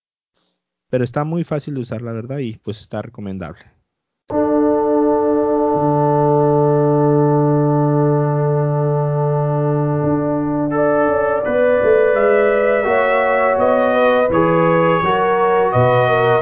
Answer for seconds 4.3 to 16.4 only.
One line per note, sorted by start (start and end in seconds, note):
4.30 5.74 D4
4.30 10.70 D4
4.30 10.75 A4
4.30 12.14 F#5
5.74 10.02 D3
10.03 11.07 D4
10.70 11.42 A4
10.70 12.88 D5
11.07 11.43 C#4
11.44 11.82 B3
11.44 12.83 B4
11.83 12.13 A3
12.13 12.84 G#3
12.13 13.57 E5
12.83 13.56 A#3
12.83 14.26 F#4
12.83 13.94 C#5
13.57 14.28 B3
13.57 14.30 D#5
13.94 15.01 B4
14.29 15.00 E3
14.29 15.04 G#4
14.29 15.72 C#5
15.01 15.73 F#3
15.01 16.42 F#4
15.01 15.72 A#4
15.72 16.42 B2
15.72 16.08 B4
15.72 16.42 D#5
16.08 16.42 A#4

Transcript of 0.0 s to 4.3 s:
Pero está muy fácil de usar, la verdad, y pues está recomendable.